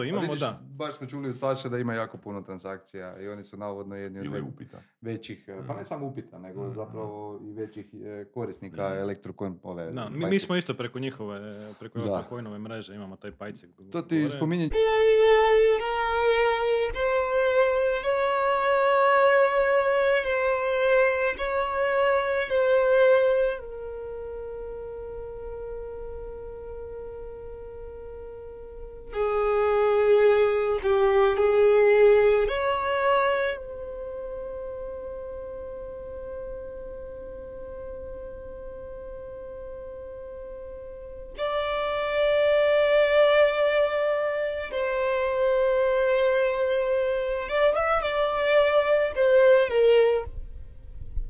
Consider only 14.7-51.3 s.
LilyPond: \new Staff \with { instrumentName = "violin" } { \time 4/4 \tempo 4 = 54 a'4 ais'4 c''4 cis''4~ | cis''4 c''4 cis''4 c''4 | ais'1~ | ais'4 gis'4. g'8 gis'4 |
cis''4 c''2.~ | c''1 | d''2. c''4~ | c''4. d''16 e''16 d''4 c''8 ais'8 | }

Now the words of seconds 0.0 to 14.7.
A imamo, vidiš, da. Baš smo čuli od Saše da ima jako puno transakcija i oni su navodno jedni od upita. većih, e, pa ne samo upita, nego Mhm. zapravo i većih e, korisnika elektrokon, ove, Da, mi, mi smo isto preko njihove, preko Da. mreže imamo taj pajci. To ti gore. spominjem